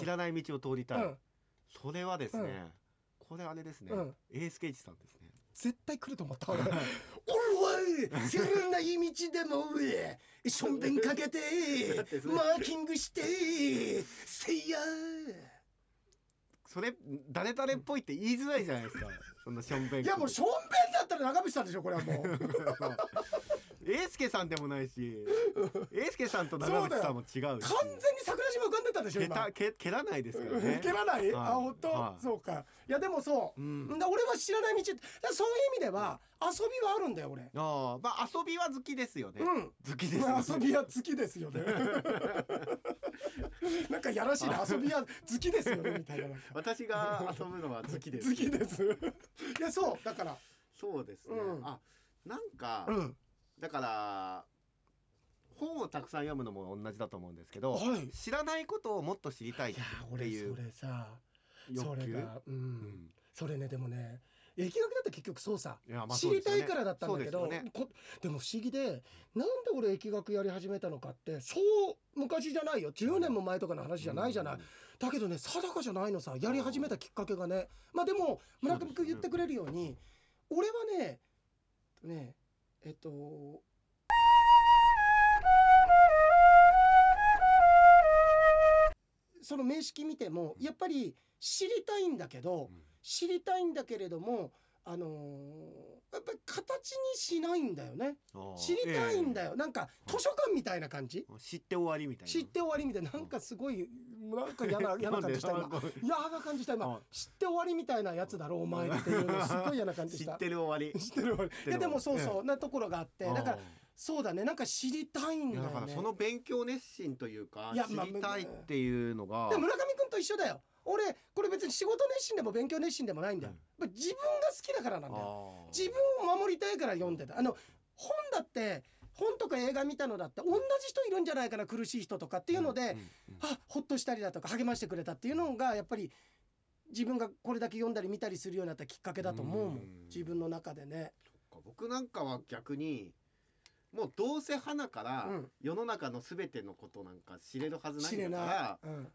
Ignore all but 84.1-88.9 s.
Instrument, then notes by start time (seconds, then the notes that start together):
flute
84.10 A#5
84.95 G#5
85.43 F#5
85.87 F5
86.08 D#5
86.29 F5
86.71 F#5
87.15 G#5
87.39 F#5
87.60 F5
88.02 D#5